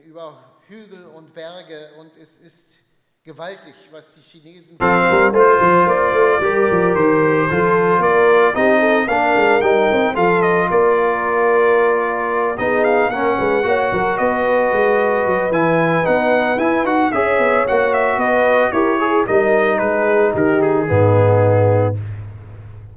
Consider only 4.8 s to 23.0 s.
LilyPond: <<
  \new Staff \with { instrumentName = "trumpet" } { \time 4/4 \tempo 4 = 112 f''4 c''4 d''2 | c''2 d''4 dis''4 | f''4 g''4 f''8 dis''8 d''4~ | d''2~ d''8 dis''8 f''8 fis''8~ |
fis''4. dis''2~ dis''8 | gis''4 fis''4 gis''8 fis''8 e''4 | fis''8 e''8 dis''4 cis''4 dis''4 | b'4 ais'8 gis'2~ gis'8 | }
  \new Staff \with { instrumentName = "horn" } { \time 4/4 a'8 ais'8 c''2 ais'4~ | ais'4 a'4 ais'4 g'8 a'8 | ais'2 a'4 ais'4~ | ais'2~ ais'8 gis'4 ais'8 |
b'8 cis''8 ais'8 b'2~ b'8~ | b'2. cis''4~ | cis''4 b'4 ais'8 gis'8 ais'4 | gis'4 g'4 dis'2 | }
  \new Staff \with { instrumentName = "trombone" } { \time 4/4 c'4 f'2 g'4~ | g'4 f'2 dis'4 | d'4 dis'4 f'2~ | f'2~ f'8 dis'4 cis'8~ |
cis'8 fis'2.~ fis'8 | e'4 dis'4 e'8 fis'8 gis'4 | fis'2 g'8 gis'8 dis'4~ | dis'2 b2 | }
  \new Staff \with { instrumentName = "tuba" } { \time 4/4 f8 g8 a8 f8 ais8 a8 g8 f8 | dis4 f4 ais4 c'4 | ais8 gis8 g8 c'8 f4 ais4~ | ais2~ ais8 b4 ais8 |
gis8 ais8 fis8 b4 gis4 fis8 | e4 b4 e'8 dis'8 cis'8 b8 | ais4 b4 e'4 g4 | gis4 dis4 gis,2 | }
>>